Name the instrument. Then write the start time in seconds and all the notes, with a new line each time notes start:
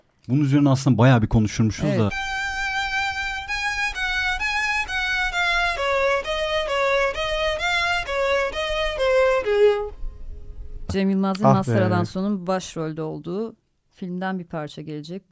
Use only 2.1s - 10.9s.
violin
2.10 G5
3.47 G#5
3.94 F#5
4.39 G#5
4.88 F#5
5.31 F5
5.76 C#5
6.24 D#5
6.67 C#5
7.14 D#5
7.59 F5
8.06 C#5
8.52 D#5
8.97 C5
9.43 G#4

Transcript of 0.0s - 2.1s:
Bunun üzerine aslında bayağı bir konuşurmuşuz evet, da.